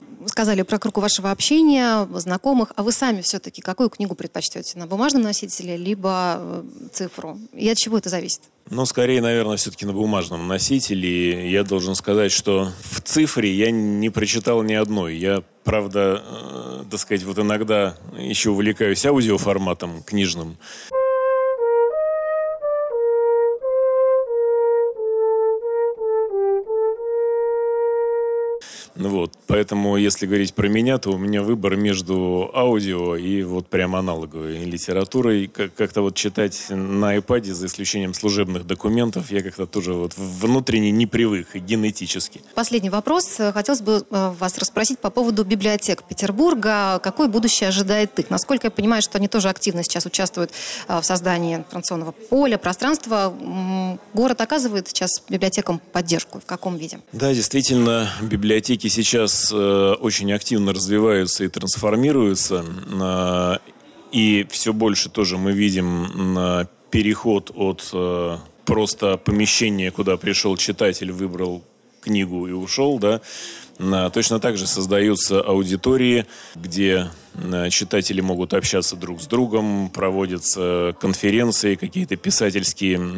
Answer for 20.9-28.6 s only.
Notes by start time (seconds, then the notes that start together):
20.91 C5
21.57 A#4
21.90 D#5
22.60 D5
22.90 A#4
23.61 C5
24.26 A#4
24.95 A4
25.61 A#4
25.97 A4
26.29 G4
26.66 A4
26.96 A#4